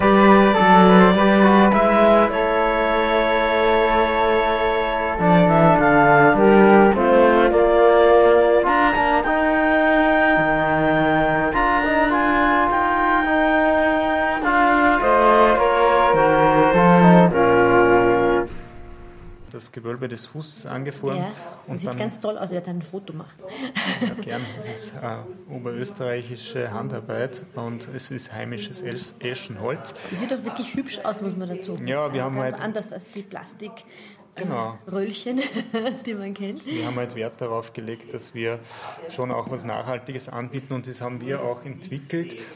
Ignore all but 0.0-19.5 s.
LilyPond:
<<
  \new Staff \with { instrumentName = "clarinet" } { \time 4/4 \tempo 4 = 104 d''2. e''4 | cis''1~ | cis''4 d''8 e''8 f''4 ais'4 | c''4 d''2 ais''4 |
g''1 | ais''4 gis''4 g''2~ | g''4 f''4 dis''4 cis''4 | c''2 ais'2 | }
  \new Staff \with { instrumentName = "flute" } { \time 4/4 b'4 a'8 b'16 c''16 b'2 | a'1~ | a'2. g'4 | f'2. ais'4~ |
ais'1~ | ais'1~ | ais'2 c''4 ais'4~ | ais'4 a'4 f'2 | }
  \new Staff \with { instrumentName = "trombone" } { \time 4/4 g'4 a'4 g'8 fis'8 e'4~ | e'1~ | e'4 d'2. | c'4 ais2 f'8 d'8 |
dis'1 | f'8 dis'8 f'2 dis'4~ | dis'4 f'2. | fis'4 f'8 dis'8 cis'2 | }
  \new Staff \with { instrumentName = "cello" } { \time 4/4 g4 fis4 g4 gis4 | a1~ | a4 f8 e8 d4 g4 | a4 ais2 d'8 ais8 |
dis'2 dis2 | d'2 dis'2~ | dis'4 d'4 a4 ais4 | dis4 f4 ais,2 | }
>>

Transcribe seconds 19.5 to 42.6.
das Gewölbe des Fußes angeformt. Ja. Und sieht dann, ganz toll aus, ich werde ein Foto machen. Ja, gern. Das ist äh, oberösterreichische Handarbeit und es ist heimisches Eschenholz. Das sieht doch wirklich hübsch aus, muss man dazu. Ja, wir haben ganz halt anders als die Plastik genau. Röllchen, die man kennt. Wir haben halt Wert darauf gelegt, dass wir schon auch was Nachhaltiges anbieten und das haben wir auch entwickelt